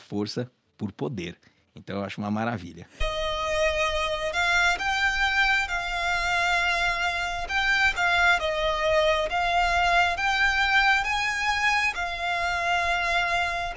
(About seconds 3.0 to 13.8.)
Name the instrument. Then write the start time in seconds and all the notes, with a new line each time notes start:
violin
3.00 D#5
4.32 F5
4.79 G5
5.68 F5
7.49 G5
7.96 F5
8.39 D#5
9.29 F5
10.16 G5
11.04 G#5
11.95 F5